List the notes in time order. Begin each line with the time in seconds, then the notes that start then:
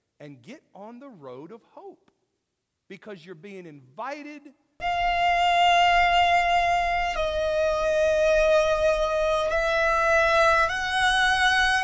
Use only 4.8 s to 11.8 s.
4.80 F5
7.15 D#5
9.51 E5
10.69 F#5